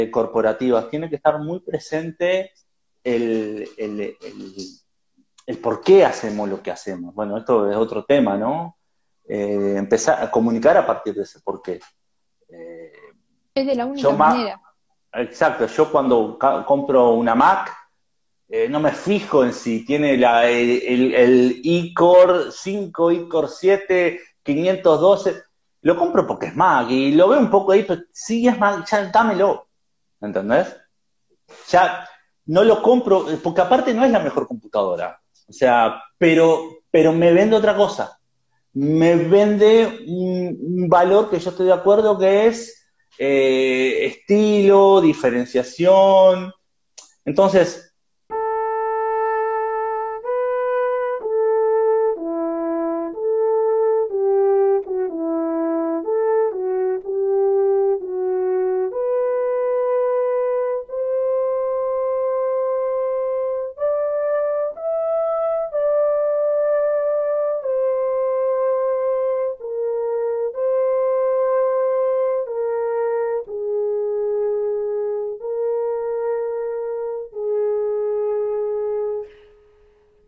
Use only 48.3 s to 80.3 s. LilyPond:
\new Staff \with { instrumentName = "horn" } { \time 4/4 \tempo 4 = 62 a'2 b'4 a'4 | e'4 a'4 g'8. fis'16 e'4 | a'8 fis'8 g'4 fis'4 b'4~ | b'4 c''2. |
d''4 e''4 d''2 | c''2 ais'4 c''4~ | c''4 ais'4 gis'2 | ais'2 gis'2 | }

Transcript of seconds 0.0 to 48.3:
corporativas, tiene que estar muy presente el, el, por qué hacemos lo que hacemos. Bueno, esto es otro tema, ¿no? empezar a comunicar a partir de ese por qué. Es de la única manera. Exacto, yo cuando compro una Mac, eh, no me fijo en si tiene la, el, el iCore 5, iCore 7, 512. Lo compro porque es Mac y lo veo un poco ahí, pero sí es Mac, ya dámelo. ¿Entendés? Ya no lo compro, porque aparte no es la mejor computadora. O sea, pero, pero me vende otra cosa. Me vende un valor que yo estoy de acuerdo que es eh, estilo, diferenciación. Entonces,